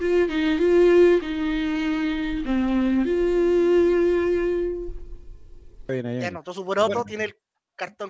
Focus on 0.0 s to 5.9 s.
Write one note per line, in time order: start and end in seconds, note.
0.00 0.29 F4
0.29 0.58 D#4
0.58 1.20 F4
1.21 2.44 D#4
2.45 3.05 C4
3.05 4.88 F4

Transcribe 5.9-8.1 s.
viene, ya Ya viene. anotó su poroto, Bueno. tiene el cartón